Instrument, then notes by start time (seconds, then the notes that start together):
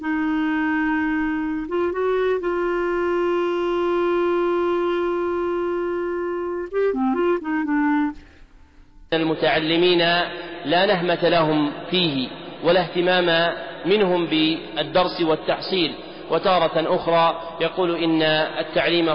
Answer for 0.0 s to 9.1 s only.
clarinet
0.00 D#4
1.68 F4
1.92 F#4
2.40 F4
6.71 G4
6.94 C4
7.14 F4
7.41 D#4
7.64 D4